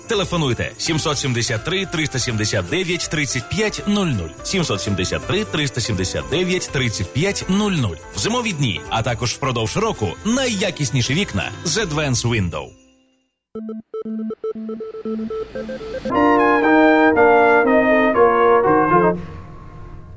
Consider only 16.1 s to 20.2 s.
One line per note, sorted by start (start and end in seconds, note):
16.10 16.61 D4
16.10 16.60 F4
16.10 17.88 A#4
16.10 16.38 A#5
16.38 16.62 G#5
16.61 17.11 D#4
16.61 17.15 D#4
16.61 17.12 G5
17.14 17.63 A#3
17.14 17.65 D4
17.14 17.66 F5
17.63 18.14 C4
17.63 18.14 D#4
17.63 18.14 D#5
17.88 18.13 A4
18.13 18.64 A#3
18.13 18.62 F4
18.13 18.89 A#4
18.13 18.64 C#5
18.62 18.90 D#3
18.62 18.88 F#4
18.62 19.16 C5
18.90 19.15 F3
18.90 19.01 F4
18.90 19.16 A4
19.01 19.14 D#4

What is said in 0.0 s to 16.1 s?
Телефонуйте 773 379 35 00 773 379 35 00 в зимові дні, а також впродовж року найякісніші вікна з Advance Window.